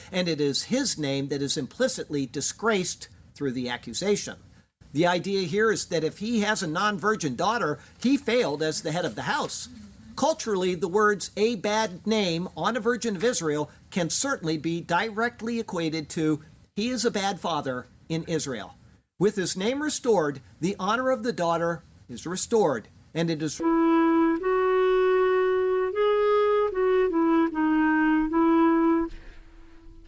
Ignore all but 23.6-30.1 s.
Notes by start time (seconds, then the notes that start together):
23.60 E4
24.40 F#4
25.92 G#4
26.71 F#4
27.09 E4
27.51 D#4
28.29 E4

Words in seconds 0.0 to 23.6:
and it is his name that is implicitly disgraced through the accusation. The idea here is that if he has a non virgin daughter, he failed as the head of the house. Culturally, the words a bad name on a virgin of Israel can certainly be directly equated to he is a bad father in Israel. With his name restored, the honor of the daughter is restored, and it is